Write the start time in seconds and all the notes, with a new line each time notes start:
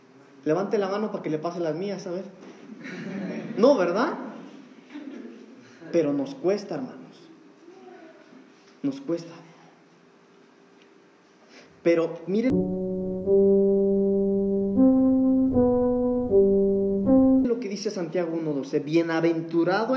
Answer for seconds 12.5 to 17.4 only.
12.50 F#3
13.25 G3
14.75 C4
15.53 B3
16.29 G3
17.05 C4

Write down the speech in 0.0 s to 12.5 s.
Levante la mano para que le pase las mías, a ver. No, ¿verdad? Pero nos cuesta, hermanos. Nos cuesta. Pero mire